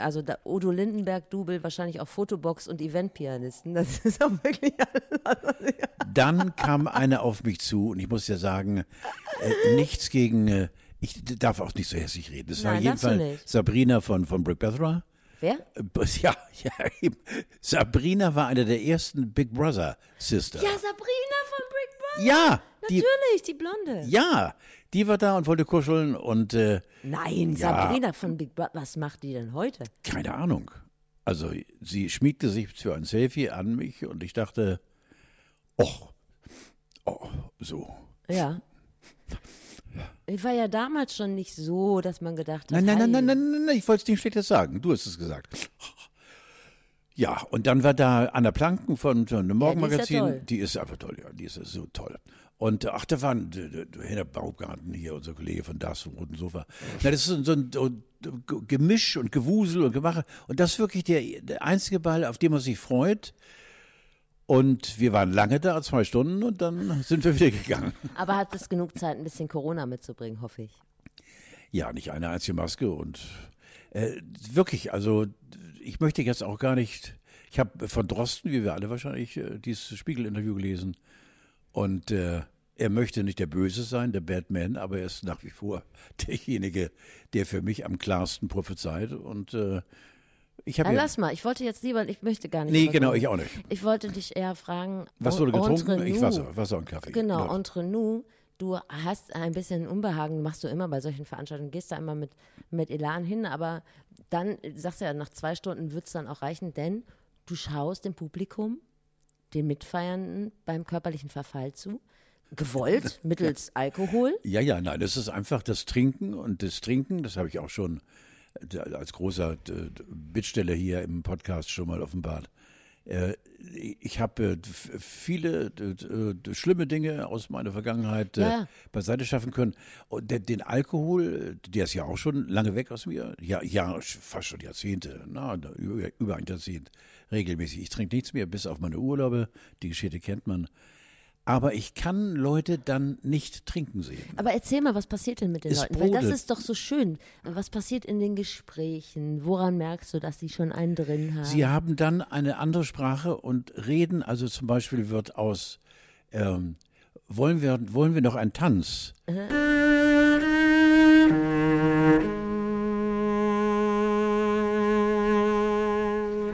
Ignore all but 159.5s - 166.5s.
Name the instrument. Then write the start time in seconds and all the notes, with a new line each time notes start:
cello
159.50 D4
160.40 D#4
161.30 D#3
162.21 G#3